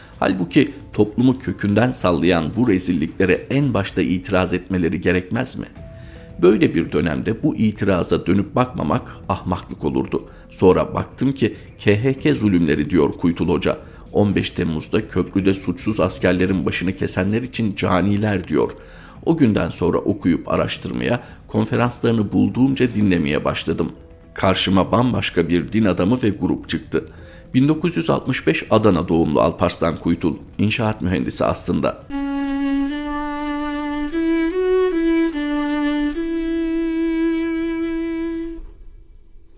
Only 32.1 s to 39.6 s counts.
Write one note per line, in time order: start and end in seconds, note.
32.10 32.89 C#4
32.89 34.11 D4
34.12 34.51 E4
34.51 34.91 F#4
34.91 35.32 E4
35.32 36.14 D4
36.15 38.58 E4